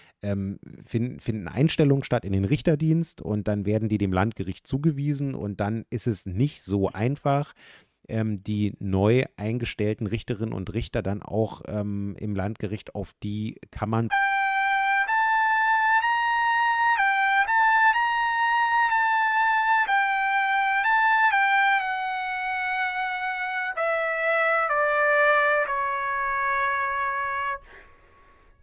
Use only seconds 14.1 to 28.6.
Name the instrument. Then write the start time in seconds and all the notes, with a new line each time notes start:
trumpet
14.10 G5
15.07 A5
16.01 A#5
16.97 G5
17.47 A5
17.93 A#5
18.90 A5
19.87 G5
20.84 A5
21.31 G5
21.80 F#5
23.76 E5
24.68 D5
25.66 C#5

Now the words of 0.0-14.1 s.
ähm, find, finden Einstellungen statt in den Richterdienst und dann werden die dem Landgericht zugewiesen und dann ist es nicht so einfach, ähm, die neu eingestellten Richterinnen und Richter dann auch ähm, im Landgericht auf die Kammern